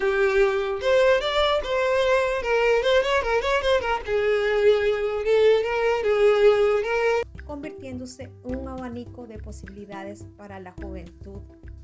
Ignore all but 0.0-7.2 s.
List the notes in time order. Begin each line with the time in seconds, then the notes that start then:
0.00 G4
0.81 C5
1.20 D5
1.63 C5
2.42 A#4
2.82 C5
3.02 C#5
3.22 A#4
3.41 C#5
3.61 C5
3.80 A#4
4.06 G#4
5.24 A4
5.63 A#4
6.03 G#4
6.83 A#4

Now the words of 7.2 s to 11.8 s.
convirtiéndose en un abanico de posibilidades para la juventud